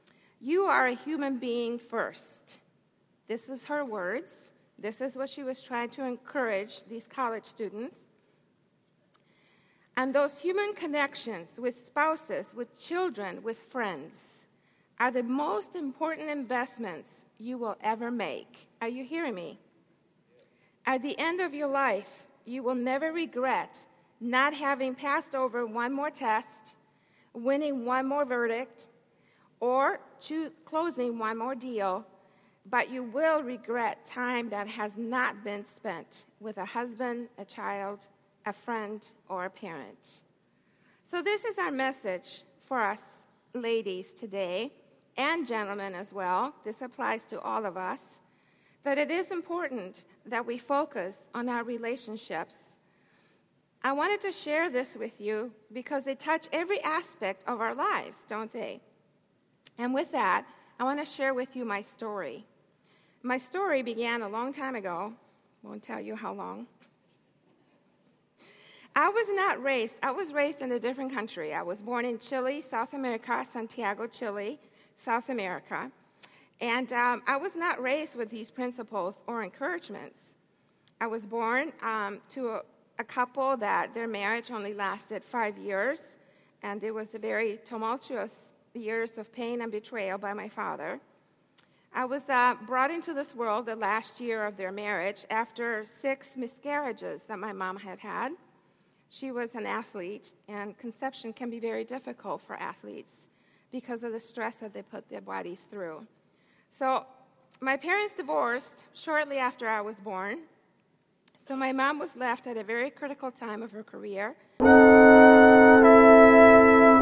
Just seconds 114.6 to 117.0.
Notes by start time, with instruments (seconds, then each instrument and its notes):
114.60 tuba C4, trombone D#4, horn A4, trumpet F#5
115.80 trombone E4, trumpet E5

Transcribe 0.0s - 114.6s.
you are a human being first. This is her words. This is what she was trying to encourage these college students. And those human connections with spouses, with children, with friends are the most important investments you will ever make. Are you hearing me? At the end of your life, you will never regret not having passed over one more test, winning one more verdict, or choose, closing one more deal but you will regret time that has not been spent with a husband, a child, a friend, or a parent. So, this is our message for us ladies today, and gentlemen as well. This applies to all of us. That it is important that we focus on our relationships. I wanted to share this with you because they touch every aspect of our lives, don't they? And with that, I want to share with you my story. My story began a long time ago. Won't tell you how long. I was not raised, I was raised in a different country. I was born in Chile, South America, Santiago, Chile, South America. And um, I was not raised with these principles or encouragements. I was born um, to a, a couple that their marriage only lasted five years, and it was a very tumultuous years of pain and betrayal by my father. I was uh, brought into this world the last year of their marriage after six miscarriages that my mom had had. She was an athlete, and conception can be very difficult for athletes because of the stress that they put their bodies through. So, my parents divorced shortly after I was born. So, my mom was left at a very critical time of her career